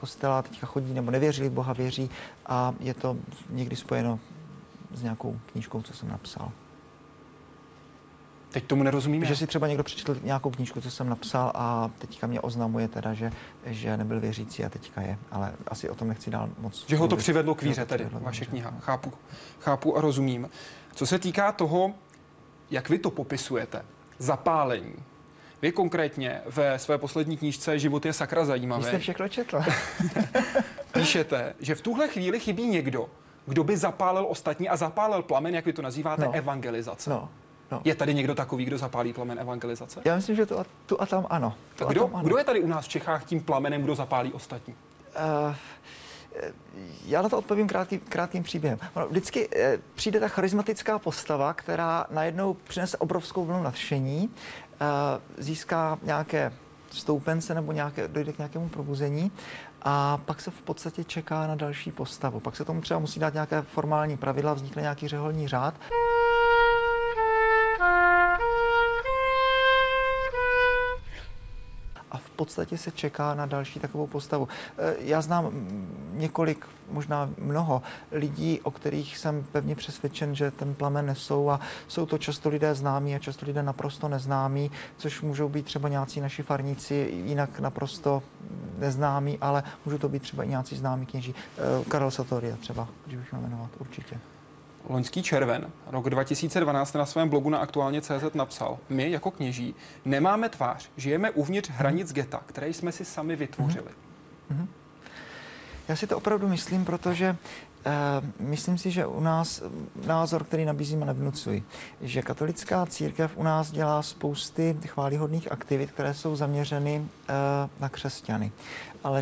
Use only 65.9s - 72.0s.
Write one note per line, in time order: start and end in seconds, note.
65.90 67.15 A#4
67.15 67.78 A4
67.78 68.38 F4
68.38 69.01 A#4
69.04 70.30 C5
70.32 70.95 B4